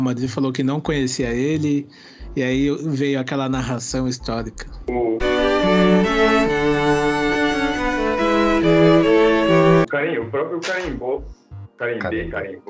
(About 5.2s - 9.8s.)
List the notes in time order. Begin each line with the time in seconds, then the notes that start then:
5.20 B3 D4 F#4 D5
5.41 G4
5.62 F#3 A4
6.03 A3 C#4 E5
6.46 D3 D4 F#5
7.35 D4
7.52 C#4
7.76 B3 B4
7.96 A3
8.17 G#3 E4 E5
8.62 E3 G#4 D5
9.02 A3 A4 C#5
9.47 E3 G4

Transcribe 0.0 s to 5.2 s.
Madrid falou que não conhecia ele, e aí veio aquela narração histórica. O